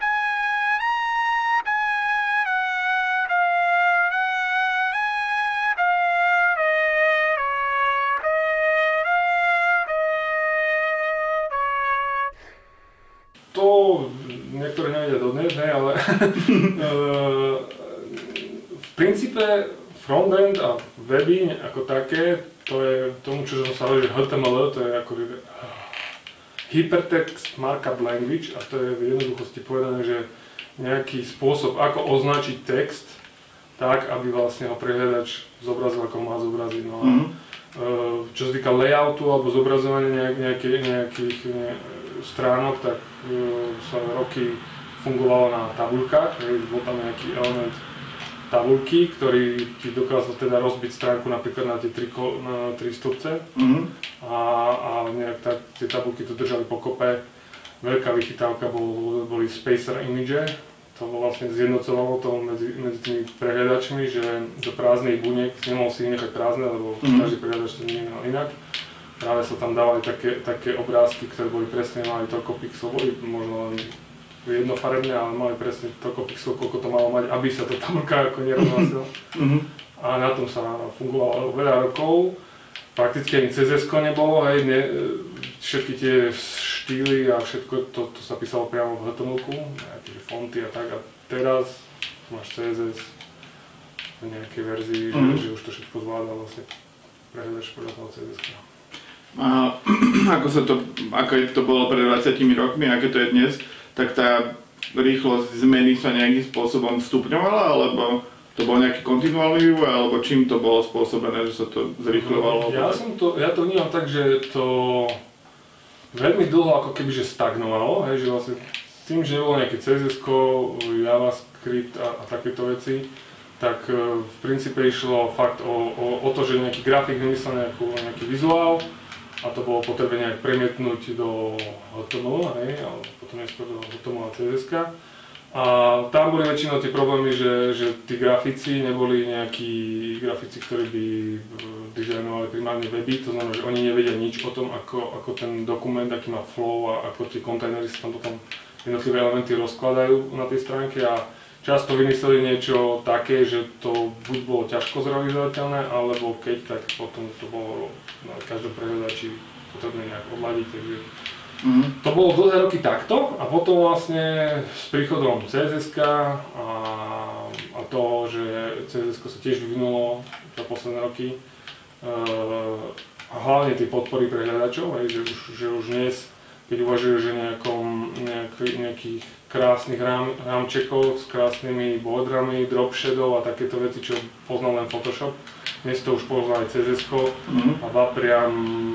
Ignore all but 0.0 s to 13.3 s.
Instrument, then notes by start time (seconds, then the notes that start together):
trumpet
0.00 G#5
0.79 A#5
1.65 G#5
2.45 F#5
3.28 F5
4.10 F#5
4.92 G#5
5.77 F5
6.56 D#5
7.36 C#5
8.22 D#5
9.04 F5
9.87 D#5
11.50 C#5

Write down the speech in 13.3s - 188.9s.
To niektorí nevedia dodnes, ne, ale eh, v princípe frontend a weby ako také, to je tomu, čo som sa hovoril, že HTML, to je ako Hypertext Markup Language a to je v jednoduchosti povedané, že nejaký spôsob, ako označiť text tak, aby vlastne ho prehľadač zobrazil, ako má zobraziť. No a, mm-hmm. čo sa týka layoutu alebo zobrazovania nejak, nejaký, nejakých ne, stránok, tak uh, sa roky fungovalo na tabuľkách, bol tam nejaký element tabulky, ktorý ti dokázal teda rozbiť stránku napríklad na tie tri, na tri stupce mm-hmm. a, a nejak tak tie tabulky to držali pokope. Veľká vychytávka bol, boli spacer image, to vlastne zjednocovalo to medzi, medzi tými prehľadačmi, že do prázdnych buniek nemohol si ich nechať prázdne, lebo mm-hmm. každý prehľadač to vnímal inak. Práve sa tam dávali také, také obrázky, ktoré boli presne, mali toľko pixel, boli možno len jednofarebné, ale mali presne toľko pixel, koľko to malo mať, aby sa to tabulka ako nerozhlasila. Mm-hmm. A na tom sa fungovalo veľa rokov. Prakticky ani CSS nebolo, hej, ne, všetky tie štýly a všetko to, to sa písalo priamo v html nejaké fonty a tak. A teraz máš CSS v nejakej verzii, mm-hmm. že, že už to všetko zvláda vlastne prehľadaš podľa toho CSS. A ako, sa to, ako to bolo pred 20 rokmi, aké to je dnes, tak tá rýchlosť zmeny sa nejakým spôsobom stupňovala, alebo to bol nejaký kontinuálny vývoj, alebo čím to bolo spôsobené, že sa to zrýchľovalo? Ja, som to, ja to vnímam tak, že to veľmi dlho ako keby že stagnovalo, hej, že vlastne tým, že bolo nejaké CSS, JavaScript a, a takéto veci, tak e, v princípe išlo fakt o, o, o to, že nejaký grafik vymyslel nejakú, nejaký vizuál, a to bolo potrebné nejak premietnúť do HTML, hej, alebo potom neskôr do HTML a CSS. A tam boli väčšinou tie problémy, že, že tí grafici neboli nejakí grafici, ktorí by e, dizajnovali primárne weby, to znamená, že oni nevedia nič o tom, ako, ako ten dokument, aký má flow a ako tie kontajnery sa tam potom jednotlivé elementy rozkladajú na tej stránke. A často vymysleli niečo také, že to buď bolo ťažko zrealizovateľné, alebo keď, tak potom to bolo na každom prehľadači potrebné nejak odladiť, takže Mm. To bolo dlhé roky takto a potom vlastne s príchodom CSS a, a to, že CSS sa tiež vyvinulo za posledné roky, uh, a hlavne tie podpory pre hľadačov, že už, že už dnes, keď uvažuješ o nejakom, nejak, nejakých krásnych rám, rámčekov s krásnymi bordrami, drop shadow a takéto veci, čo poznal len Photoshop, dnes to už pozná aj CSS mm-hmm. a priam